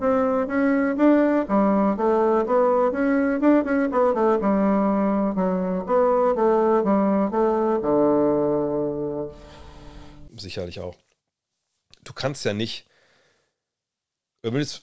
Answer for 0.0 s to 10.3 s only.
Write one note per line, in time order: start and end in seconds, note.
0.00 0.47 C4
0.47 0.96 C#4
0.96 1.45 D4
1.48 1.96 G3
1.96 2.45 A3
2.46 2.91 B3
2.91 3.40 C#4
3.40 3.64 D4
3.64 3.88 C#4
3.91 4.14 B3
4.14 4.38 A3
4.41 5.35 G3
5.35 5.84 F#3
5.86 6.35 B3
6.35 6.83 A3
6.83 7.30 G3
7.30 7.79 A3
7.82 9.28 D3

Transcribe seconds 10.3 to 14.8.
sicherlich auch, du kannst ja nicht, mir